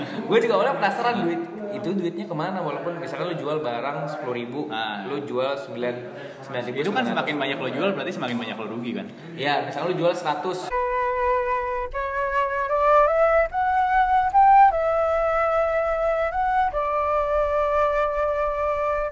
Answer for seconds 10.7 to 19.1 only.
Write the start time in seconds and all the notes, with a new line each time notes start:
10.70 B4
11.93 C#5
12.69 D5
13.07 E5
13.51 F#5
14.32 G5
14.71 E5
16.31 F#5
16.71 D5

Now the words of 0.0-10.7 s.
gue juga awalnya penasaran duit itu duitnya ke mana walaupun misalkan lu jual barang sepuluh ribu, Ah. lu jual sembilan sembilan ribu. Itu kan semakin banyak lo jual berarti semakin banyak lo rugi kan? Ya, misalkan lu jual 100,